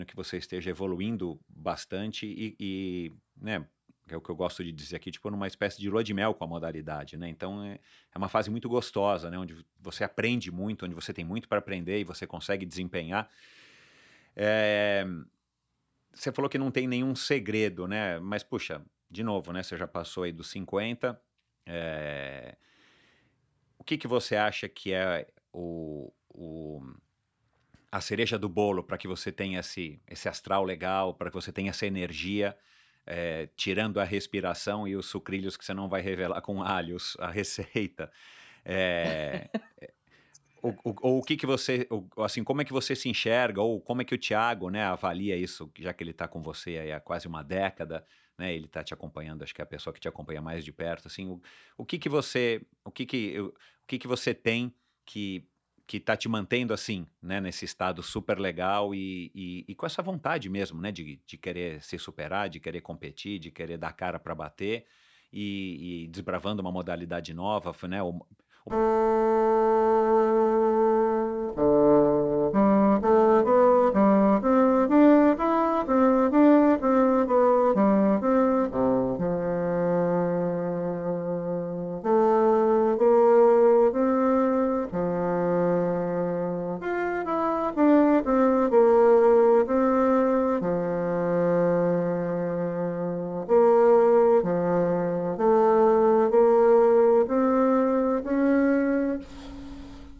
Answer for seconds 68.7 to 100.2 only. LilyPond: \new Staff \with { instrumentName = "bassoon" } { \time 4/4 \tempo 4 = 63 a2. d4 | g8 a8 b8 g8 c'8 d'8 e'8 c'8 | d'8 c'8 b8 g8 c'8 c8 f4~ | f2 a4 ais4 |
c'4 f2 f'8 e'8 | d'8 c'8 ais4 c'4 f4~ | f2 ais4 f4 | a4 ais4 c'4 cis'4 | }